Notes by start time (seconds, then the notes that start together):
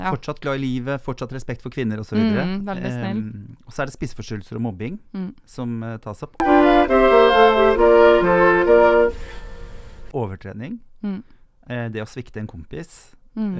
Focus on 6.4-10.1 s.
6.40 D4 F4 B4 G5
6.63 F5
6.87 C4 G4 C5 E5
7.10 A#3
7.29 A3 A4 F5
7.53 G4 E5
7.75 A#3 F4 A#4 D5
8.21 F3 A4 C5
8.65 A#3 A#4 D5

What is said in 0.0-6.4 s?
Ja. Fortsatt glad i livet, fortsatt respekt for kvinner osv. Mm. Um, og så er det spiseforstyrrelser og mobbing Mm. som uh, tas opp.